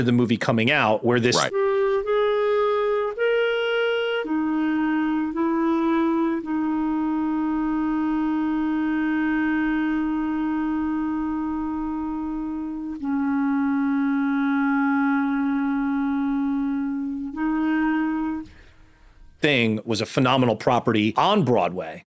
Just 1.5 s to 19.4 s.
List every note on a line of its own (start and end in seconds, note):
1.50 2.03 G4
2.03 3.12 G#4
3.16 4.25 A#4
4.25 5.32 D#4
5.32 6.41 E4
6.42 12.96 D#4
13.00 17.33 C#4
17.33 18.42 D#4